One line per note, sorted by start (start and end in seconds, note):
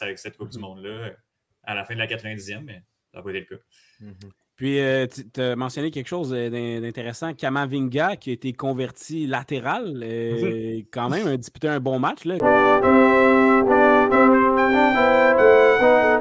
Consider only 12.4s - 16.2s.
12.40 12.82 B3
12.40 12.80 D4
12.40 14.94 G4
12.40 12.82 D5
12.80 13.65 C4
12.80 13.66 C4
12.80 13.66 E5
13.66 14.08 B3
13.66 14.09 D4
13.66 14.10 D5
14.09 14.72 C4
14.09 14.95 C4
14.09 14.31 E5
14.32 14.53 C5
14.56 15.37 G5
14.73 14.94 D4
14.94 15.37 B3
14.94 15.79 E4
14.94 15.78 C5
15.37 15.79 A3
15.37 16.20 F#5
15.78 16.20 B3
15.78 16.20 D#4
15.78 15.99 B4
16.00 16.20 A4